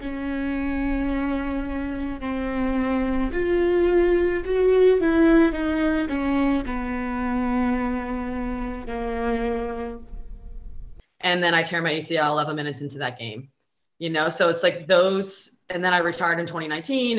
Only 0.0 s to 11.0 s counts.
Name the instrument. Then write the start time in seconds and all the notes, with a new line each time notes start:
viola
0.00 C#4
2.20 C4
3.32 F4
4.45 F#4
5.00 E4
5.52 D#4
6.09 C#4
6.65 B3
8.86 A#3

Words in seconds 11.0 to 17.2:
And then I tear my ACL 11 minutes into that game, you know? So it's like those, and then I retired in 2019.